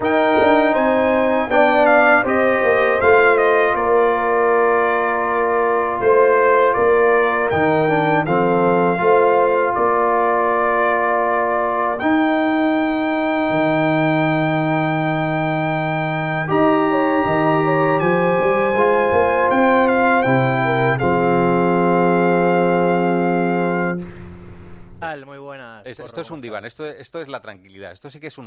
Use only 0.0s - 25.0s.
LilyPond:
<<
  \new Staff \with { instrumentName = "trumpet" } { \time 4/4 \tempo 4 = 80 g''4 gis''4 g''8 f''8 dis''4 | f''8 dis''8 d''2. | c''4 d''4 g''4 f''4~ | f''4 d''2. |
g''1~ | g''2 ais''2 | gis''2 g''8 f''8 g''4 | f''1 | }
  \new Staff \with { instrumentName = "horn" } { \time 4/4 ais'4 c''4 d''4 c''4~ | c''4 ais'2. | c''4 ais'2 a'4 | c''4 ais'2.~ |
ais'1~ | ais'2 dis''8 cis''8 dis''8 cis''8 | c''2.~ c''8 ais'8 | gis'1 | }
  \new Staff \with { instrumentName = "trombone" } { \time 4/4 dis'2 d'4 g'4 | f'1~ | f'2 dis'8 d'8 c'4 | f'1 |
dis'1~ | dis'2 g'2~ | g'4 f'2 e'4 | c'1 | }
  \new Staff \with { instrumentName = "tuba" } { \time 4/4 dis'8 d'8 c'4 b4 c'8 ais8 | a4 ais2. | a4 ais4 dis4 f4 | a4 ais2. |
dis'2 dis2~ | dis2 dis'4 dis4 | f8 g8 gis8 ais8 c'4 c4 | f1 | }
>>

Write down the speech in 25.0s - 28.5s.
tal? Muy buenas. Es- esto es un diván, esto, esto es la tranquilidad, esto sí que es un